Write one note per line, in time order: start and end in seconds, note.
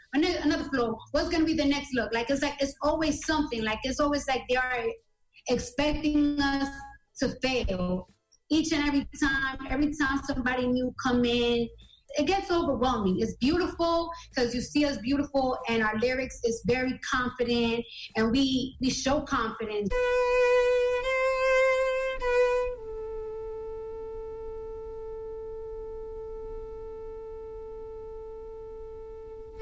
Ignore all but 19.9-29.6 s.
19.91 21.02 B4
21.02 22.17 C5
22.20 22.75 B4
22.75 29.61 A4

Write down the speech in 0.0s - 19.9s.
Another, another flow. What's gonna be the next look? Like it's like it's always something. Like it's always like they are expecting us to fail each and every time. Every time somebody new come in, it gets overwhelming. It's beautiful because you see us beautiful, and our lyrics is very confident, and we we show confidence.